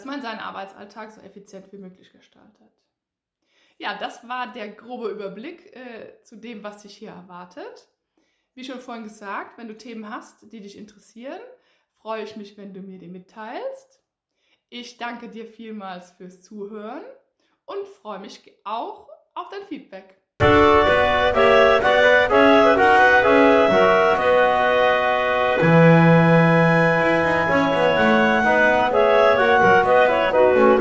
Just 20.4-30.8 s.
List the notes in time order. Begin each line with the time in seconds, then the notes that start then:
20.40 D4 F#4 A4 D5
20.86 B3 B4
21.33 A#3 G4 C#5 E5
21.81 B3 F#4 D5 F#5
22.03 B4
22.29 C#4 G#4 C#5 E5
22.64 B4
22.75 D#4 F#4 A#4 F#5
22.98 B4
23.22 C#4 G#4 E5
23.68 F#3 F#4 A#4
24.16 B3 B4 D#5
25.60 E3 E4 G#5
27.01 E4
27.23 D#4
27.48 C#4 C#5
27.73 B3
27.96 A3 F#5
28.44 B3 D#4 B4
28.91 G#4 C#5 E5
29.37 A#3 F#4 F#5
29.61 F#3 A#4
29.83 B3 B4 D#5
30.07 E4 C#5
30.32 D#4 F#4 B4
30.55 A3 C#4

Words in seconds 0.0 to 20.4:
man seinen Arbeitsalltag so effizient wie möglich gestaltet. Ja, das war der grobe Überblick äh, zu dem, was sich hier erwartet. Wie schon vorhin gesagt, wenn du Themen hast, die dich interessieren, freue ich mich, wenn du mir die mitteilst. Ich danke dir vielmals fürs Zuhören und freue mich auch auf dein Feedback.